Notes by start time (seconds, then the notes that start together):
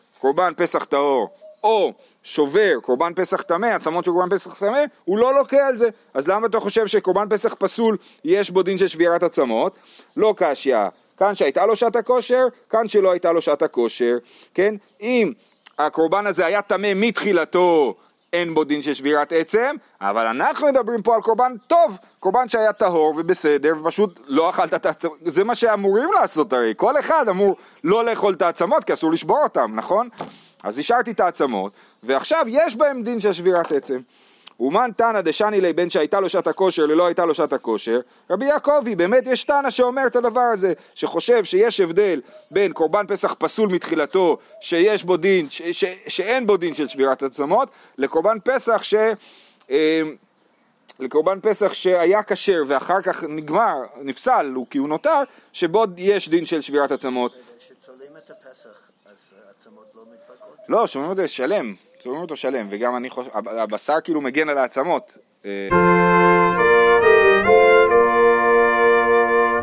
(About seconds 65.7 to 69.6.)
65.70 F3 F4 A4 C5
66.54 A#3 A#4 D5
67.01 A3 G4 D#5
67.21 G3
67.43 A3 F4 C5 F5
67.88 A#3 A#4 D5